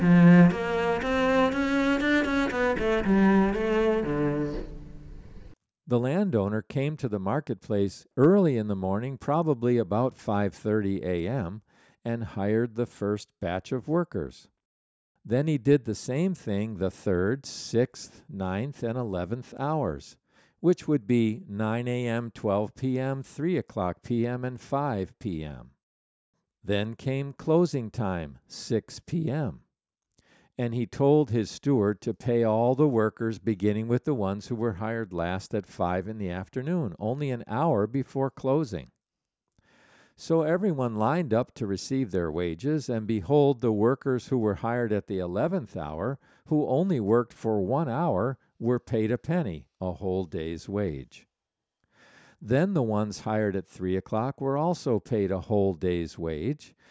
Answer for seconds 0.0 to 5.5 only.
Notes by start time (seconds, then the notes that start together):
0.00 F3
0.50 A#3
1.02 C4
1.52 C#4
2.00 D4
2.25 C#4
2.50 B3
2.79 A3
3.04 G3
3.53 A3
4.03 D3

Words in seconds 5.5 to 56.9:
The landowner came to the marketplace early in the morning, probably about 5:30 a.m., and hired the first batch of workers. Then he did the same thing the third, sixth, ninth, and eleventh hours, which would be 9 a.m., 12 p.m., 3 o'clock p.m., and 5 p.m. Then came closing time, 6 p.m. And he told his steward to pay all the workers, beginning with the ones who were hired last at 5 in the afternoon, only an hour before closing. So everyone lined up to receive their wages, and behold, the workers who were hired at the eleventh hour, who only worked for one hour, were paid a penny, a whole day's wage. Then the ones hired at three o'clock were also paid a whole day's wage,